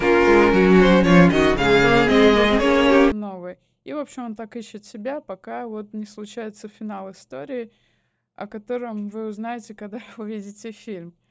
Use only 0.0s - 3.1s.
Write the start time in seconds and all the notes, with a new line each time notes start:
0.00 A#3 C#4 F4 A#4
0.25 G#3
0.52 F#3 F#4
0.80 C5
1.03 F3 F4 C#5
1.30 D#3 F#4 D#5
1.55 C#3 G#3 G#4 F5
1.83 A#3
2.07 G#3 C4 D#5
2.35 A#3
2.49 C4
2.58 A#3 C#4 C#5
2.89 G4